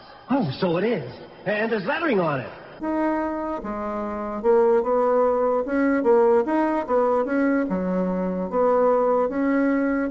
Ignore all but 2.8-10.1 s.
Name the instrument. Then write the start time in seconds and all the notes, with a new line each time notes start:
bassoon
2.80 D#4
3.63 G#3
4.42 A#3
4.83 B3
5.65 C#4
6.03 A#3
6.45 D#4
6.87 B3
7.24 C#4
7.69 F#3
8.50 B3
9.29 C#4